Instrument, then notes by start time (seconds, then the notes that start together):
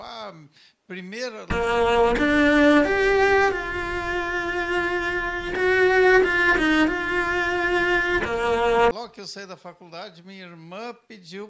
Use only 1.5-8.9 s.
cello
1.50 A#3
2.18 D4
2.85 G4
3.51 F4
5.55 F#4
6.23 F4
6.57 D#4
6.87 F4
8.24 A#3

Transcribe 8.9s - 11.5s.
logo que eu saí da faculdade, minha irmã pediu